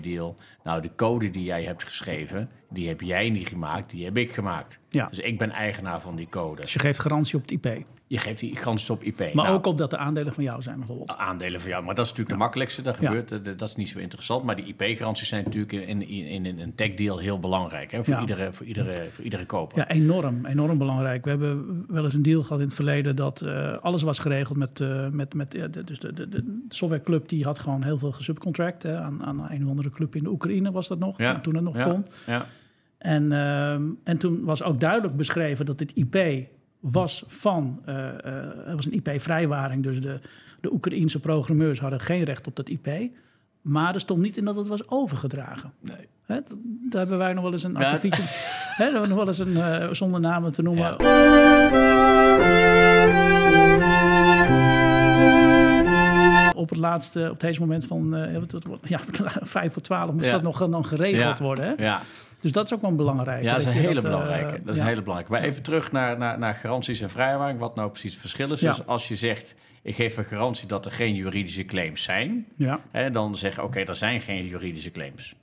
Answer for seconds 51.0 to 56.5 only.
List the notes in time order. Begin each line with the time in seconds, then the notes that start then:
51.00 B3 D4 D5 G5
51.69 C4 G4 C5 E5
52.39 F3 A4 F5
53.07 G4 G5
53.45 E3
53.77 F3 F4 A5
54.44 C3 E4 G5
55.16 C4
55.83 F3 F4 A5